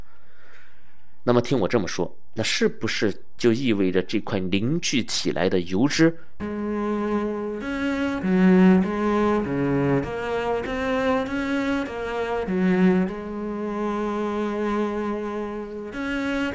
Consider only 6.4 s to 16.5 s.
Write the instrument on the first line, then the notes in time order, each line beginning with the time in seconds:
cello
6.40 G#3
7.61 C#4
8.22 F#3
8.84 G#3
9.45 C#3
10.03 A#3
10.66 C4
11.26 C#4
11.86 A#3
12.46 F#3
13.07 G#3
15.93 C#4